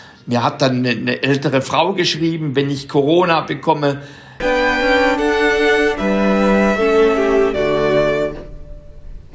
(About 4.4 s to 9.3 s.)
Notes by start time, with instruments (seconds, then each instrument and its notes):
4.40 cello B3, viola D4, violin B4 G5
4.80 cello C#4
5.17 cello D4, violin A4 F#5
5.97 cello G3, violin B4 E5
6.75 cello A3, viola C#4, violin A4
7.16 violin G4
7.53 cello D3, viola A3, violin F#4 D5